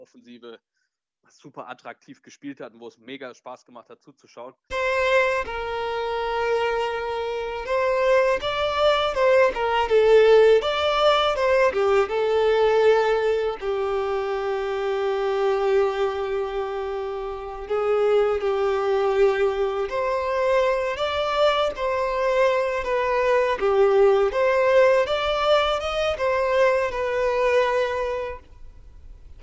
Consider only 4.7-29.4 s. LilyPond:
\new Staff \with { instrumentName = "violin" } { \time 4/4 \tempo 4 = 81 c''4 ais'2. | c''4 d''4 c''8 ais'8 a'4 | d''4 c''8 g'8 a'2 | g'1~ |
g'4. gis'4 g'4.~ | g'8 c''4. d''4 c''4~ | c''8 b'4 g'4 c''4 d''8~ | d''8 dis''8 c''4 b'2 | }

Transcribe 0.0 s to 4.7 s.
Offensive super attraktiv gespielt hat und wo es mega Spaß gemacht hat zuzuschauen.